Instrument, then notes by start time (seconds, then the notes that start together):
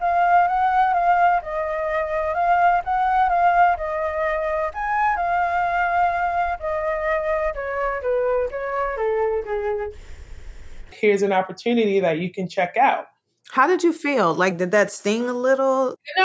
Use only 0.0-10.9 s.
flute
0.00 F5
0.47 F#5
0.93 F5
1.42 D#5
2.34 F5
2.84 F#5
3.29 F5
3.76 D#5
4.74 G#5
5.16 F5
6.59 D#5
7.54 C#5
8.02 B4
8.50 C#5
8.96 A4
9.45 G#4